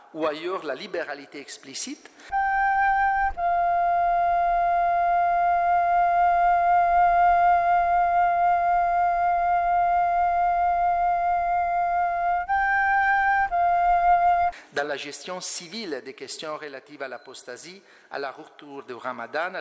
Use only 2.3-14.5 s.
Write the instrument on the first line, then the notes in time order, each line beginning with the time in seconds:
flute
2.30 G5
3.36 F5
12.46 G5
13.50 F5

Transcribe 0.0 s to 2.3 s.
ou ailleurs la libéralité explicite,